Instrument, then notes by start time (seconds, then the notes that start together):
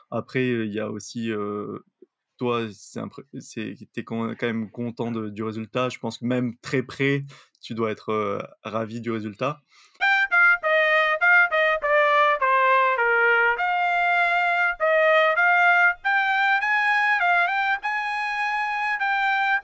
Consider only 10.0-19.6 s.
trumpet
10.00 G5
10.30 F5
10.62 D#5
11.20 F5
11.51 D#5
11.82 D5
12.39 C5
12.97 A#4
13.57 F5
14.79 D#5
15.36 F5
16.04 G5
16.61 G#5
17.19 F5
17.47 G5
17.82 G#5
18.99 G5